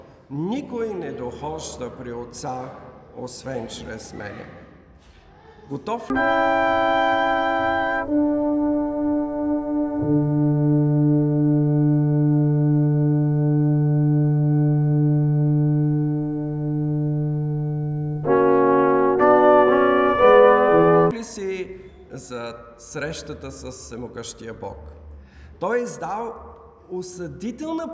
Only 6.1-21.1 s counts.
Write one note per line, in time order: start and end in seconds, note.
6.10 8.07 C#4
6.10 8.07 E4
6.10 18.20 A4
6.10 8.05 G5
8.05 10.01 D4
8.05 18.23 D4
8.05 19.18 F#5
10.01 18.24 D3
18.24 19.19 A#3
18.24 19.18 C#4
18.24 20.17 F#4
19.18 20.16 B3
19.18 19.66 D4
19.18 21.11 D5
19.68 20.17 C#4
20.17 20.69 G#3
20.17 21.11 B3
20.17 20.65 B4
20.65 21.11 E3
20.65 21.11 G#4